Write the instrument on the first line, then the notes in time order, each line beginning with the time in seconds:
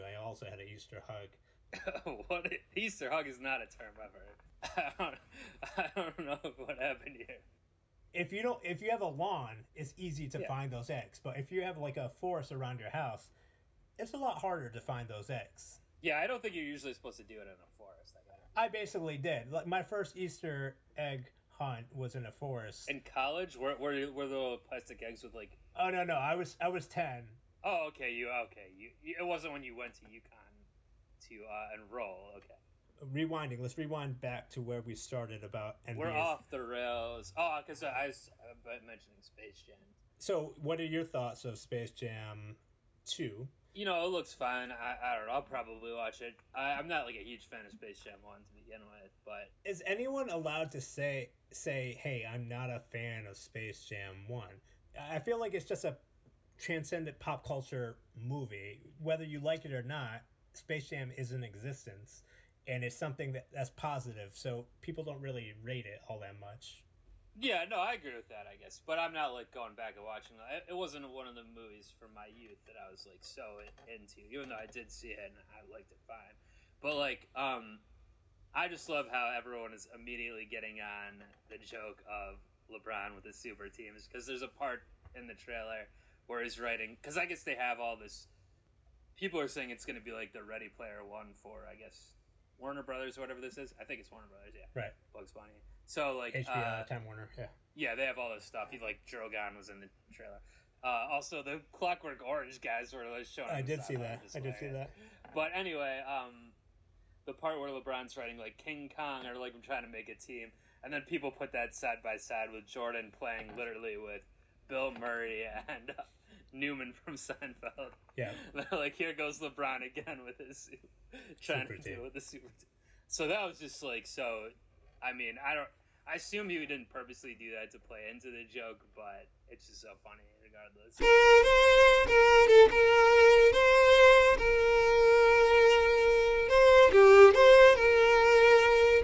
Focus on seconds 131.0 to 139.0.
violin
131.01 A#4
131.43 C5
132.07 A#4
132.47 A4
132.70 A#4
133.52 C5
134.37 A#4
136.49 C5
136.92 G4
137.34 C5
137.75 A#4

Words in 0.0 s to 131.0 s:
I also had an Easter hug. what Easter hug is not a term I've heard. I don't, I don't know what happened here. If you don't, if you have a lawn, it's easy to Yeah. find those eggs. But if you have like a forest around your house, it's a lot harder to find those eggs. Yeah, I don't think you're usually supposed to do it in a forest. I. I basically did. Like my first Easter egg hunt was in a forest. In college, were were, were the little plastic eggs with like? oh no, no, I was I was ten. Oh, okay, you okay. You, you it wasn't when you went to UConn to uh, enroll. Okay. Rewinding. Let's rewind back to where we started about NBA. We're off the rails. Oh, because I was uh, mentioning Space Jam. So, what are your thoughts of Space Jam Two? You know, it looks fine. I, I don't know. I'll probably watch it. I, I'm not like a huge fan of Space Jam One to begin with, but Is anyone allowed to say say, "Hey, I'm not a fan of Space Jam 1?" I feel like it's just a transcendent pop culture movie. Whether you like it or not, Space Jam is in existence and it's something that that's positive. So people don't really rate it all that much. Yeah, no, I agree with that. I guess, but I'm not like going back and watching. it. Wasn't one of the movies from my youth that I was like so into. Even though I did see it and I liked it fine, but like, um, I just love how everyone is immediately getting on the joke of LeBron with the super teams because there's a part in the trailer where he's writing because I guess they have all this. People are saying it's going to be like the Ready Player One for I guess Warner Brothers or whatever this is. I think it's Warner Brothers. Yeah, Right. Bugs Bunny. So like HBO, uh, Time Warner. Yeah. yeah, they have all this stuff. He like Drogon was in the trailer. Uh, also, the Clockwork Orange guys were like showing. I did see that. I did see that. But anyway, um, the part where LeBron's writing like King Kong or like I'm trying to make a team, and then people put that side by side with Jordan playing literally with Bill Murray and uh, Newman from Seinfeld. Yeah. like here goes LeBron again with his trying Super to deal with the super team. So that was just like so. I mean, I don't. I assume he didn't purposely do that to play into the joke, but it's just so funny regardless.